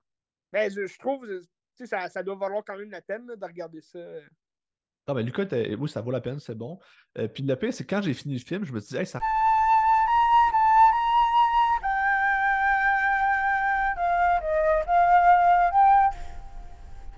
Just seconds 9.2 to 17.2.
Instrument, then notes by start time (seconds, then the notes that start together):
flute
9.20 A5
10.06 A#5
10.51 A5
10.92 A#5
11.81 G5
13.96 F5
14.40 D#5
14.85 F5
15.70 G5